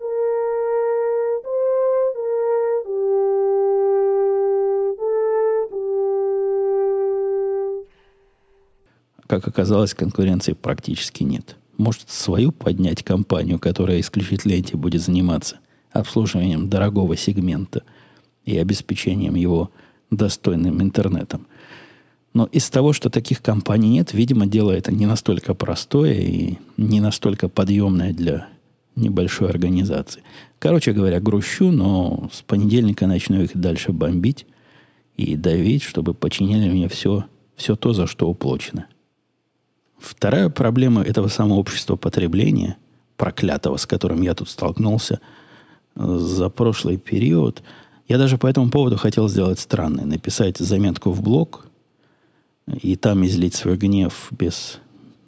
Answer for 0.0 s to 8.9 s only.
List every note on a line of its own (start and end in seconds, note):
0.00 1.43 A#4
1.44 2.15 C5
2.15 2.84 A#4
2.84 4.97 G4
4.97 5.69 A4
5.71 7.85 G4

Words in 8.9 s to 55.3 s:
как оказалось, конкуренции практически нет. Может, свою поднять компанию, которая исключительно этим будет заниматься обслуживанием дорогого сегмента и обеспечением его достойным интернетом– но из того, что таких компаний нет, видимо, дело это не настолько простое и не настолько подъемное для небольшой организации. Короче говоря, грущу, но с понедельника начну их дальше бомбить и давить, чтобы починили мне все, все то, за что уплочено. Вторая проблема этого самого общества потребления, проклятого, с которым я тут столкнулся э, за прошлый период, я даже по этому поводу хотел сделать странное. Написать заметку в блог– и там излить свой гнев без,